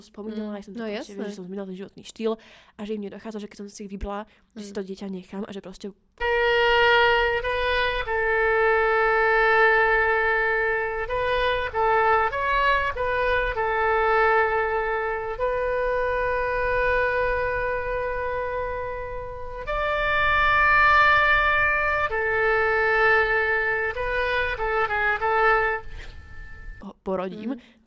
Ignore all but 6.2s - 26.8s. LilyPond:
\new Staff \with { instrumentName = "oboe" } { \time 4/4 \tempo 4 = 98 ais'2 b'4 a'4~ | a'1 | b'4 a'4 cis''4 b'4 | a'2. b'4~ |
b'1~ | b'2 d''2~ | d''2 a'2~ | a'4 b'4 a'8 gis'8 a'4 | }